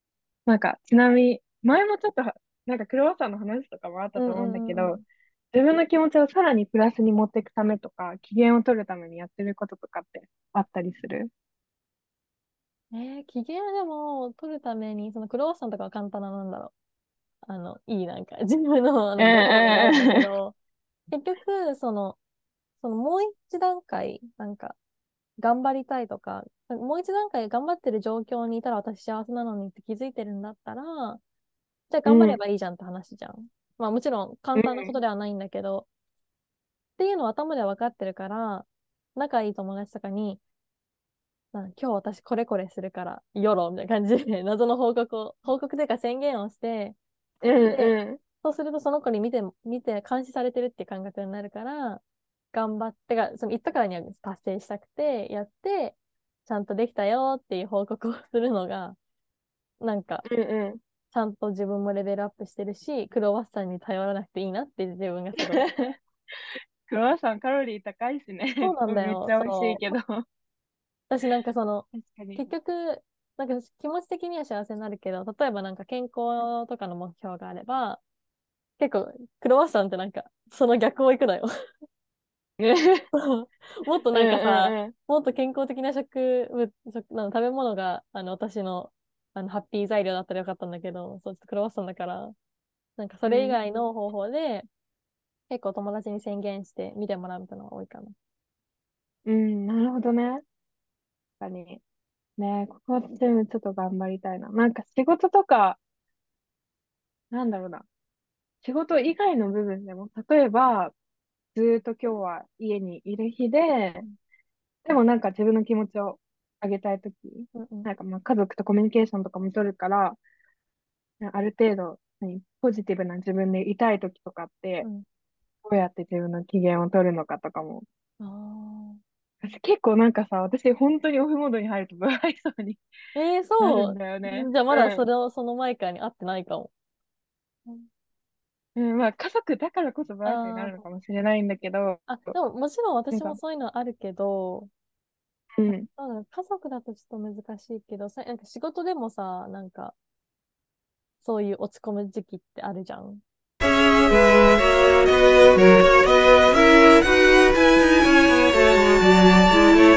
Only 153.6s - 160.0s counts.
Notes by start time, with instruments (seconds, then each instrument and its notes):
153.60 cello C#4, viola G#4, violin C#5 E5
154.10 cello G#3, violin B4
154.57 cello A#3, viola F#4, violin C#5
155.05 cello B3, violin D#5
155.11 violin B4
155.55 cello F#3, violin A#4 C#5
155.80 cello A#3, violin C#5
156.04 cello B3, violin B4 D#5
156.51 cello C#4, viola E4, violin A#4 E5
157.01 cello D#4, viola F#4, violin B4 F#5
157.54 viola E4, cello E4, violin G#5
157.79 cello D#4
158.03 cello C#4, violin C#5
158.29 cello B3
158.52 cello A3, viola F#4, violin A5
158.75 cello G#3
159.00 cello F#3, violin D5
159.50 cello G#3, viola E4
159.74 cello A3, violin C#5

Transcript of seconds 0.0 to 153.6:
なんかちなみに、前もちょっとなんかクロワッサンの話とかもあったと思うんだけど、自分の気持ちをさらにプラスに持っていくためとか、機嫌を取るためにやってることとかってあったりする？えー、機嫌でも取るために、そのクロワッサンとかは簡単な、なんだろう。あの、いいなんか、自分の、あうんの、けうんど、結局、その、そのもう一段階、なんか、頑張りたいとか、もう一段階頑張ってる状況にいたら私幸せなのにって気づいてるんだったら、じゃあ頑張ればいいじゃんって話じゃん。まあもちろん簡単なことではないんだけど、っていうのは頭では分かってるから、仲いい友達とかに、な今日私これこれするから、よろみたいな感じで 謎の報告を、報告というか宣言をして、うんで、うん。そうするとその子に見て、見て監視されてるっていう感覚になるから、頑張ってか、その言ったからには達成したくて、やって、ちゃんとできたよっていう報告をするのが、なんか、うんうん。ちゃんと自分もレベルアップしてるし、クロワッサンに頼らなくていいなって自分がすごい。クロワッサンカロリー高いしね。そうなんだよ めっちゃ美味しいけど。確私なんかその。結局、なんか気持ち的には幸せになるけど、例えばなんか健康とかの目標があれば、結構、クロワッサンってなんか、その逆を行くのよ。ねもっとなんかさ、うんうんうんもっと健康的な食物、食なの食べ物が、あの、私の、あの、ハッピー材料だったらよかったんだけど、そう、ちょっとクロワッサンだから、なんかそれ以外の方法で、結構友達に宣言して見てもらうみたいなのが多いかな。うん、なるほどね。確かに。ねここは全部ちょっと頑張りたいな。なんか仕事とか、なんだろうな。仕事以外の部分でも、例えば、ずーっと今日は家にいる日で、でもなんか自分の気持ちを上げたいとき、うんうん。なんかまあ家族とコミュニケーションとかも取るから、ある程度、何ポジティブな自分でいたいときとかって、うんどうやって自分の機嫌を取るのかとかも。あ私結構なんかさ、私本当にオフモードに入ると不愛想にーえー、なそう。るんだよね。じゃあまだうんそれを、その前からに会ってないかも。うん、まあ家族だからこそ不愛想になるのかもしれないんだけど、あ、でももちろん私なんかもそういうのはあるけど、うん、そうだね家族だとちょっと難しいけど、さ、なんか仕事でもさ、なんか、そういう落ち込む時期ってあるじゃん。